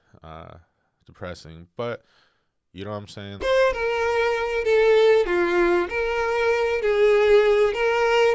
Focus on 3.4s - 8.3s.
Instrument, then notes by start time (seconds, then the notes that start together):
violin
3.42 C5
3.73 A#4
4.64 A4
5.26 F4
5.89 A#4
6.81 G#4
7.73 A#4